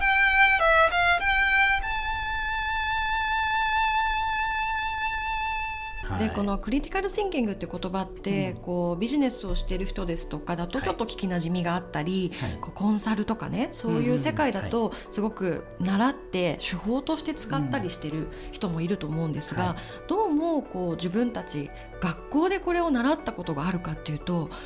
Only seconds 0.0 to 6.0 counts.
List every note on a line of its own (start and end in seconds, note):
0.00 0.59 G5
0.59 0.90 E5
0.91 1.19 F5
1.19 1.80 G5
1.82 6.03 A5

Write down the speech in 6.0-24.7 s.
はい、で、このクリティカル・シンキングって言葉って、こう、ビジネスをしている人ですとかだと、ちょっと聞きなじみがあったり、はい、こうコンサルとかね、そういう世界だと、すごく習って手法として使ったりしてる人もいると思うんですが、どうもこう自分たち学校でこれを習ったことがあるかっていうと